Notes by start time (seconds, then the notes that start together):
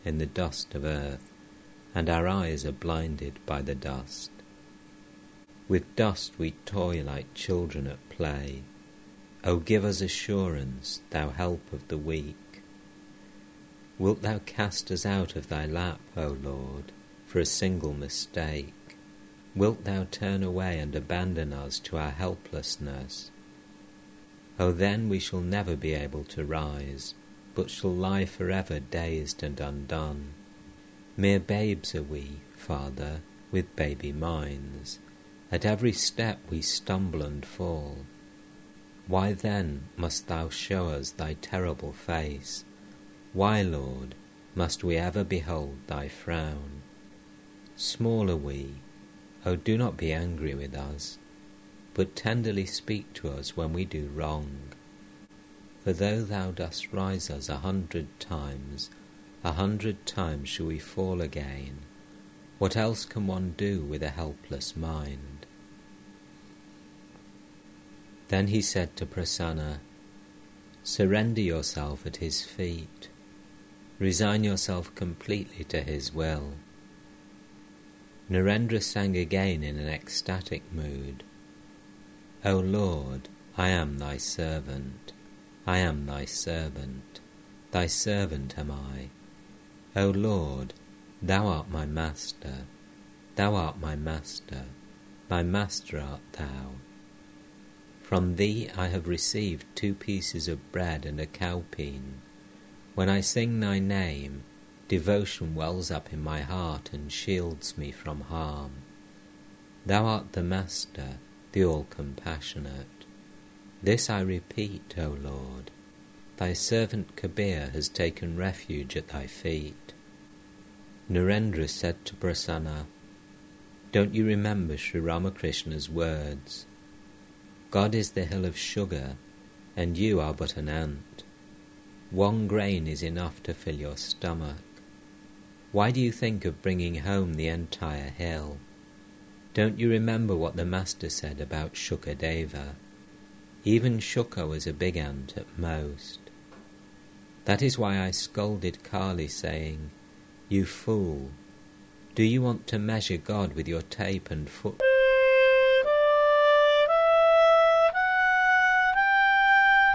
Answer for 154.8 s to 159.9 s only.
154.80 C5
155.84 D5
156.87 E5
157.93 F#5
158.94 G5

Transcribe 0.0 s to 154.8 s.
in the dust of earth, and our eyes are blinded by the dust. With dust we toy like children at play. O give us assurance, thou help of the weak. Wilt thou cast us out of thy lap, O Lord, for a single mistake? Wilt thou turn away and abandon us to our helplessness? O then we shall never be able to rise, but shall lie forever dazed and undone. Mere babes are we, Father, with baby minds. At every step we stumble and fall. Why then must thou show us thy terrible face? Why, Lord, must we ever behold thy frown? Small are we, oh, do not be angry with us, but tenderly speak to us when we do wrong. For though thou dost rise us a hundred times, a hundred times shall we fall again. What else can one do with a helpless mind? Then he said to Prasanna, Surrender yourself at his feet. Resign yourself completely to his will. Narendra sang again in an ecstatic mood. O Lord, I am thy servant. I am thy servant. Thy servant am I. O Lord, thou art my master. Thou art my master. My master art thou. From thee I have received two pieces of bread and a kaupin. When I sing thy name, devotion wells up in my heart and shields me from harm. Thou art the Master, the all compassionate. This I repeat, O Lord. Thy servant Kabir has taken refuge at thy feet. Narendra said to Prasanna, Don't you remember Sri Ramakrishna's words? God is the hill of sugar, and you are but an ant. One grain is enough to fill your stomach. Why do you think of bringing home the entire hill? Don't you remember what the Master said about Shukadeva? Even Shuka was a big ant at most. That is why I scolded Kali, saying, You fool, do you want to measure God with your tape and foot